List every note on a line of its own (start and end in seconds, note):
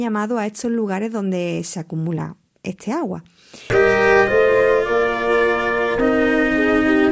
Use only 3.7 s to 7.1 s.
3.70 4.27 G3
3.70 4.27 G4
3.70 4.27 A#4
3.70 4.84 D#5
4.27 4.87 A3
4.27 5.98 F4
4.27 4.84 C5
4.84 5.97 A#3
4.84 6.54 A#4
4.84 5.99 D5
5.97 7.11 C4
5.97 7.12 D#4
5.97 7.12 D#5
6.54 6.82 G#4
6.85 7.12 G4